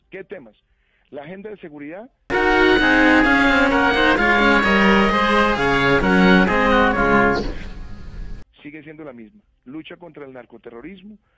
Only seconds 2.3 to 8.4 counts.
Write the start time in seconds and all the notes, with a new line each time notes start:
2.30 D#4 F#4 A#4 F#5
2.78 C4 D#4 G#4
3.23 C#4 F5
3.48 C4
3.70 A#3 A#4 F#5
3.94 D#4 C5
4.16 G#3 F4 C#5 F5
4.39 C#4
4.63 G3 A#4 D#5
5.09 G#3 G#4 C5
5.55 C#3 C#5 F5
6.00 F#3 C#4 A#4 F#5
6.45 G#3 C4 G#4 D#5
6.71 F#4
6.91 C#3 G#3 F4 C#5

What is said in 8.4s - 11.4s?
sigue siendo la misma. Lucha contra el narcoterrorismo,